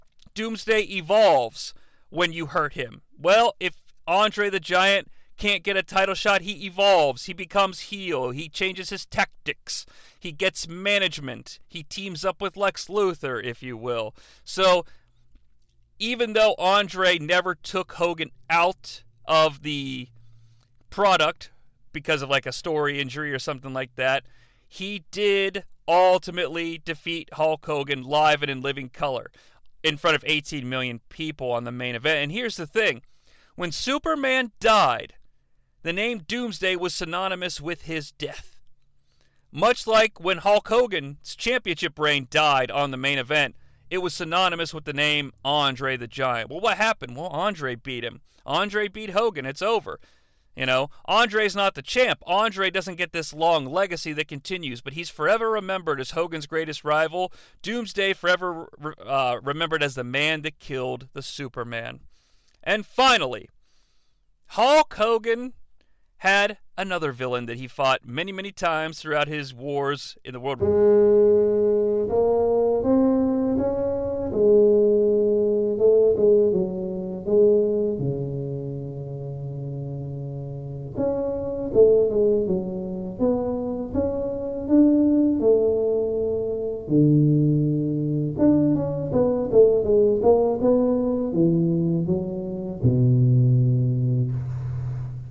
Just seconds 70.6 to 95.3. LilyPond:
\new Staff \with { instrumentName = "tuba" } { \time 4/4 \tempo 4 = 81 gis2 ais4 c'4 | cis'4 gis2 a8 gis8 | fis4 gis4 cis2~ | cis2 cis'4 a8 gis8 |
fis4 b4 cis'4 d'4 | a2 d2 | d'8 cis'8 b8 a8 gis8 ais8 b4 | e4 fis4 b,2 | }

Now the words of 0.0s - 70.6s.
Doomsday evolves when you hurt him. Well, if Andre the Giant can't get a title shot, he evolves. He becomes heel. He changes his tactics. He gets management. He teams up with Lex Luthor, if you will. So, even though Andre never took Hogan out of the product because of like a story injury or something like that, he did ultimately defeat Hulk Hogan live and in living color in front of 18 million people on the main event. And here's the thing When Superman died, the name Doomsday was synonymous with his death. Much like when Hulk Hogan's championship reign died on the main event, it was synonymous with the name Andre the Giant. Well, what happened? Well, Andre beat him. Andre beat Hogan. It's over. You know, Andre's not the champ. Andre doesn't get this long legacy that continues, but he's forever remembered as Hogan's greatest rival. Doomsday forever uh, remembered as the man that killed the Superman. And finally, Hulk Hogan had another villain that he fought many, many times throughout his wars in the World